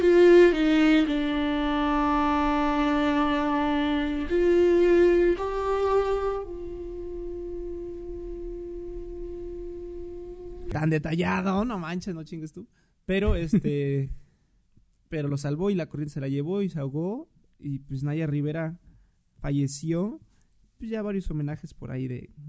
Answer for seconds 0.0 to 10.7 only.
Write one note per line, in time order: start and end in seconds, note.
0.00 0.52 F4
0.52 1.06 D#4
1.06 4.28 D4
4.29 5.36 F4
5.37 6.43 G4
6.43 10.71 F4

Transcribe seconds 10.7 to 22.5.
tan detallado, no manches, no chingues tú. Pero este pero lo salvó y la corriente se la llevó y se ahogó y pues Naya Rivera falleció. Pues ya varios homenajes por ahí de,